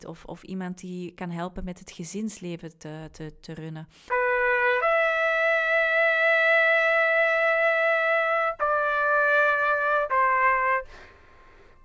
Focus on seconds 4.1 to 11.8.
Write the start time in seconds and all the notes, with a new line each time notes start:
4.10 B4
4.81 E5
8.59 D5
10.10 C5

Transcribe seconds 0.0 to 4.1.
Of, of iemand die kan helpen met het gezinsleven te, te, te runnen?